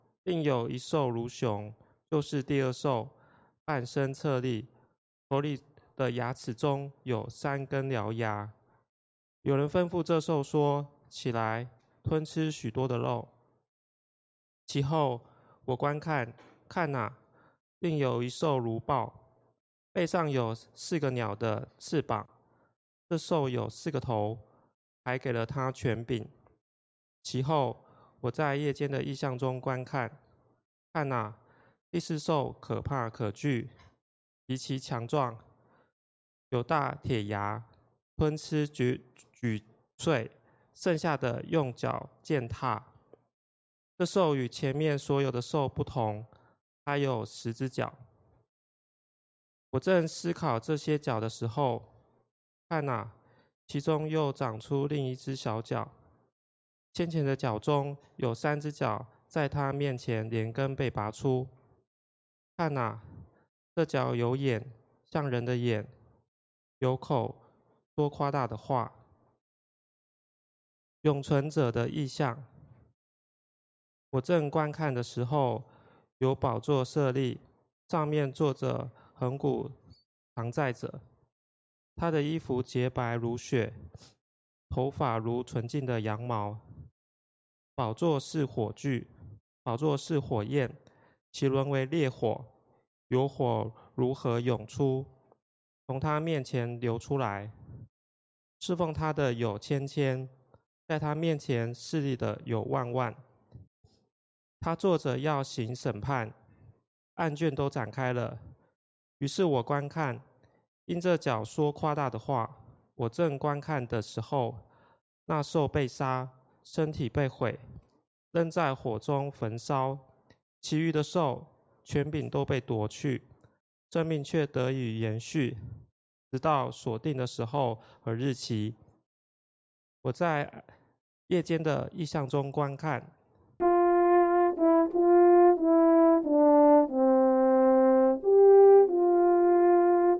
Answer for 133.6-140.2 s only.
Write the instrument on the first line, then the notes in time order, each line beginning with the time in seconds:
horn
133.60 F4
134.57 E4
134.93 F4
135.56 E4
136.23 D4
136.88 C4
138.22 G4
138.88 F4